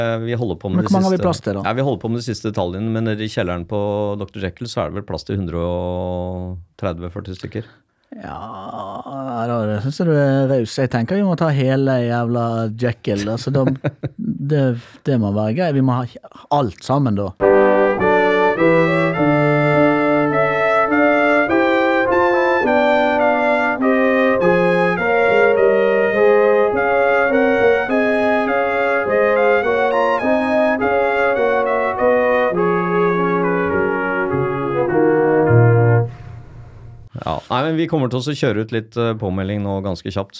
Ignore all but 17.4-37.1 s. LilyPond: <<
  \new Staff \with { instrumentName = "trumpet" } { \time 4/4 \tempo 4 = 103 g'4 d''4 e''4 f''4~ | f''4 e''4 f''4 g''4 | a''4 g''4 f''4 dis''4 | gis''4 f''4 dis''2 |
f''4 fis''4 gis''4 f''4 | dis''8 f''8 fis''8 ais''8 gis''4 f''4 | fis''8 e''8 dis''4 cis''4. b'8 | ais'4 gis'4 fis'4 f'4 | }
  \new Staff \with { instrumentName = "horn" } { \time 4/4 d'4 a'4 b'8 cis''8 d''4~ | d''4 e''4 d''4 c''4~ | c''4 d''2 c''4~ | c''4 cis''2 c''4 |
cis''2 dis''4 cis''4 | c''4 cis''4 dis''4 cis''4~ | cis''4 b'4 gis'2~ | gis'8 fis'4 f'4 dis'4 d'8 | }
  \new Staff \with { instrumentName = "trombone" } { \time 4/4 b4 d'4 g'4 a'4~ | a'2. g'4 | f'8 e'8 d'2 g'4 | gis'4 ais'2 gis'4~ |
gis'4 ais'4 gis'2~ | gis'4 fis'8 f'8 dis'4 gis'4 | fis'2 gis'4 cis'4~ | cis'4.~ cis'16 b16 ais2 | }
  \new Staff \with { instrumentName = "tuba" } { \time 4/4 g4 fis4 e4 d4 | d'4 cis'4 d'4 e'4 | f'4 b2 c'4 | f4 ais8 gis8 g4 gis4 |
cis'4 c'8 ais8 c'4 cis'4 | gis4 ais4 c'4 cis'4 | ais4 b4 f2 | fis4 cis4 dis4 ais,4 | }
>>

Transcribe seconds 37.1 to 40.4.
Ja, nei, men Vi kommer til å kjøre ut litt øh, påmelding nå ganske kjapt,